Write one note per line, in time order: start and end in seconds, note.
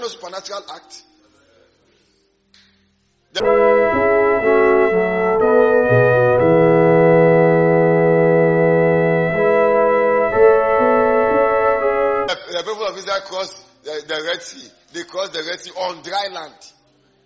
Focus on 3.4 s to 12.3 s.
3.40 3.89 G#3
3.40 4.42 E4
3.40 3.90 B4
3.40 5.40 E5
3.91 4.41 C#4
3.91 4.40 G#4
4.41 5.39 A3
4.41 4.90 C#4
4.41 4.91 F#4
4.90 5.39 F#3
4.90 5.87 A4
5.40 9.33 B3
5.40 5.89 B3
5.40 6.38 D#5
5.87 6.38 B2
5.87 6.12 G#4
6.14 6.37 F#4
6.37 9.32 E3
6.37 9.32 G#4
6.37 12.28 E5
9.32 10.30 G#3
9.32 10.31 E4
9.32 10.30 B4
10.30 10.78 A3
10.30 11.79 A4
10.30 12.26 C#5
10.78 11.27 B3
11.30 12.28 C#4
11.80 12.28 G#4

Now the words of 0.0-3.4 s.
no supernatural act? The,